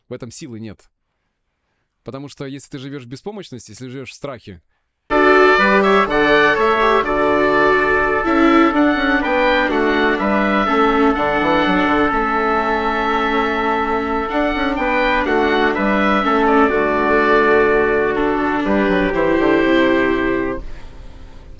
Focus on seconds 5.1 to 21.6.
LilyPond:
<<
  \new Staff \with { instrumentName = "oboe" } { \time 4/4 \tempo 4 = 124 d''4. e''8 fis''4 e''4 | d''2~ d''8 e''4 fis''8~ | fis''8 g''4 fis''4 e''4.~ | e''8 fis''2 e''4.~ |
e''2. fis''4 | g''4 fis''4 e''4. d''8~ | d''2. a'4 | b'4 c''2. | }
  \new Staff \with { instrumentName = "trumpet" } { \time 4/4 a'4 b'8 cis''8 d''4 cis''4 | a'1~ | a'8 b'4 fis'4 b'4 a'8~ | a'1~ |
a'1 | b'4 fis'4 b'4 a'4 | fis'1 | g'1 | }
  \new Staff \with { instrumentName = "viola" } { \time 4/4 fis'4 g'4 a'4. g'8 | fis'2~ fis'8 e'4 d'8~ | d'2.~ d'8 cis'8~ | cis'8 d'2 cis'4.~ |
cis'2. d'4~ | d'2. cis'4 | a2. d'4~ | d'4 e'2. | }
  \new Staff \with { instrumentName = "bassoon" } { \time 4/4 d'4 g4 d4 a4 | d2~ d8 cis'4 d'8 | cis'8 b4 a4 g4 a8~ | a8 d8 e8 fis8 d8 a4.~ |
a2. d'8 cis'8 | b4 a4 g4 a4 | d1 | g8 fis8 e8 d8 c2 | }
>>